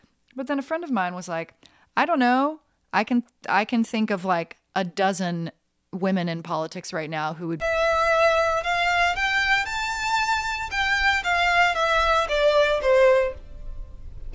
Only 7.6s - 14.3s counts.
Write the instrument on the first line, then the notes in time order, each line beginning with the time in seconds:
violin
7.60 E5
8.63 F5
9.16 G5
9.65 A5
10.70 G5
11.23 F5
11.75 E5
12.28 D5
12.81 C5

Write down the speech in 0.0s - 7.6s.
But then a friend of mine was like, I don't know. I can I can think of like a dozen women in politics right now who would